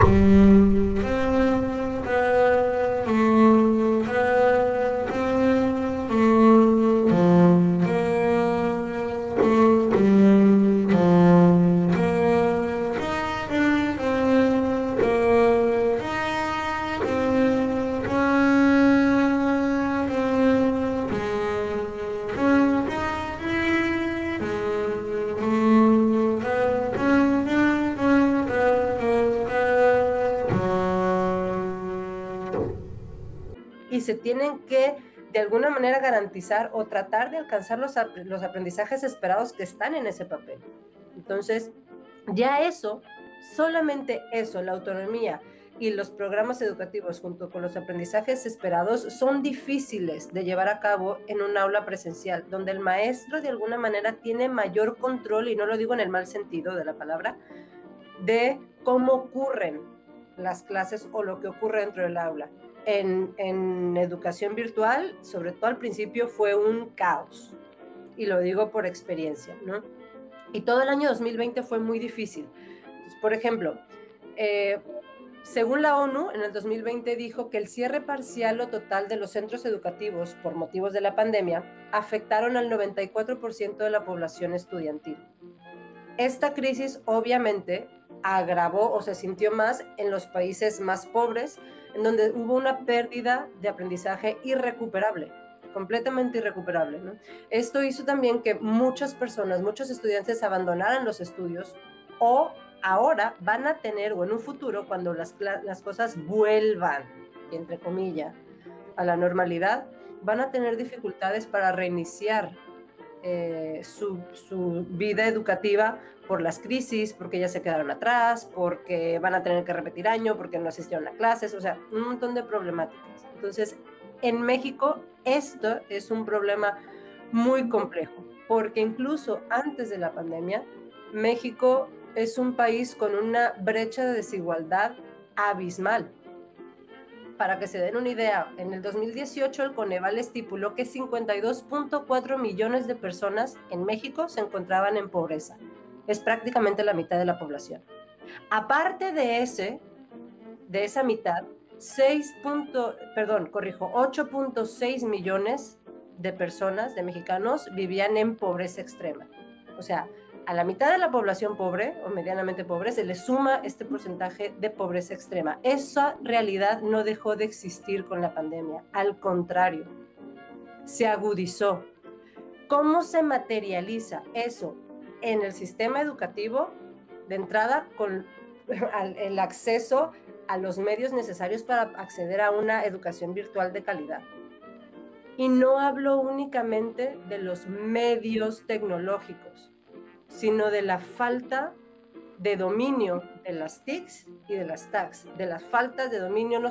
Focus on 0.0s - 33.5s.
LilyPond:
\new Staff \with { instrumentName = "double bass" } { \time 4/4 \tempo 4 = 59 g4 c'4 b4 a4 | b4 c'4 a4 f8. ais16~ | ais4~ ais16 a8 g4 f4 ais16~ | ais8. dis'8 d'8 c'4 ais4 dis'16~ |
dis'8. c'4 cis'2 c'16~ | c'8. gis4~ gis16 cis'8 dis'8 e'4 | gis4 a4 b8 cis'8 d'8 cis'8 | b8 ais8 b4 fis2 | }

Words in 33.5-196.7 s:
y se tienen que de alguna manera garantizar o tratar de alcanzar los, los aprendizajes esperados que están en ese papel. Entonces, ya eso, solamente eso, la autonomía y los programas educativos junto con los aprendizajes esperados son difíciles de llevar a cabo en un aula presencial, donde el maestro de alguna manera tiene mayor control, y no lo digo en el mal sentido de la palabra, de cómo ocurren las clases o lo que ocurre dentro del aula. En, educación virtual, sobre todo al principio, fue un caos. Y lo digo por experiencia, ¿no? Y todo el año 2020 fue muy difícil. por ejemplo, eh, según la ONU, en el 2020 dijo que el cierre parcial o total de los centros educativos por motivos de la pandemia afectaron al 94% de la población estudiantil. Esta crisis obviamente agravó o se sintió más en los países más pobres, en donde hubo una pérdida de aprendizaje irrecuperable, completamente irrecuperable. Esto hizo también que muchas personas, muchos estudiantes abandonaran los estudios o ahora van a tener, o en un futuro, cuando las, las cosas vuelvan, entre comillas, a la normalidad, van a tener dificultades para reiniciar eh, su, vida educativa por las crisis, porque ya se quedaron atrás, porque van a tener que repetir año, porque no asistieron a clases, o sea, un montón de problemáticas. Entonces, en México esto es un problema muy complejo, porque incluso antes de la pandemia, México es un país con una brecha de desigualdad abismal. Para que se den una idea, en el 2018 el Coneval estipuló que 52.4 millones de personas en México se encontraban en pobreza. Es prácticamente la mitad de la población. Aparte de ese, de esa mitad, 6. perdón, corrijo, 8.6 millones de personas, de mexicanos, vivían en pobreza extrema. O sea, a la mitad de la población pobre o medianamente pobre se le suma este porcentaje de pobreza extrema. Esa realidad no dejó de existir con la pandemia, al contrario, se agudizó. ¿Cómo se materializa eso en el sistema educativo? De entrada, con el acceso a los medios necesarios para acceder a una educación virtual de calidad. Y no hablo únicamente de los medios tecnológicos sino de la falta de dominio de las TICs y de las TACs, de las faltas de dominio no